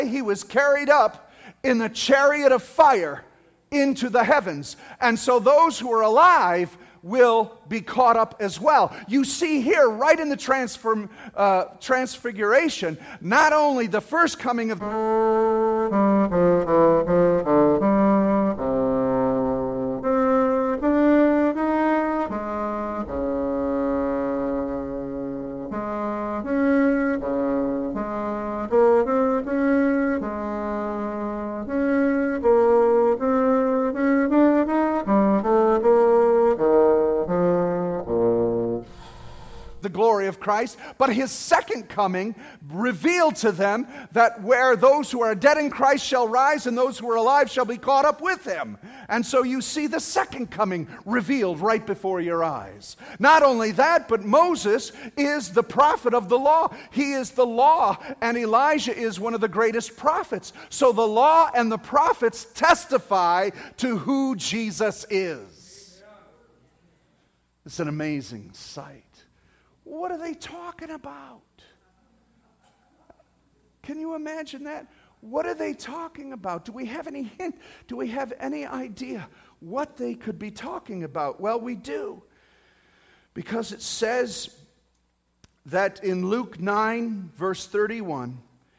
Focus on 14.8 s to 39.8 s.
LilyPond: \new Staff \with { instrumentName = "bassoon" } { \time 4/4 \tempo 4 = 80 a4. g8 f8 e8 f8 d8 | g4 c2 c'4 | d'4 dis'4 gis4 cis4~ | cis2~ cis8 gis4 cis'8~ |
cis'8 cis4 gis4 ais8 c'8 cis'8~ | cis'8 gis2 cis'4 ais8~ | ais8 c'4 cis'8 d'8 dis'8 g8 a8 | ais4 dis4 f4 ais,4 | }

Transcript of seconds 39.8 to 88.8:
the glory of Christ, but his second coming revealed to them that where those who are dead in Christ shall rise and those who are alive shall be caught up with him. And so you see the second coming revealed right before your eyes. Not only that, but Moses is the prophet of the law. He is the law, and Elijah is one of the greatest prophets. So the law and the prophets testify to who Jesus is. It's an amazing sight. What are they talking about? Can you imagine that? What are they talking about? Do we have any hint? Do we have any idea what they could be talking about? Well, we do. Because it says that in Luke 9, verse 31,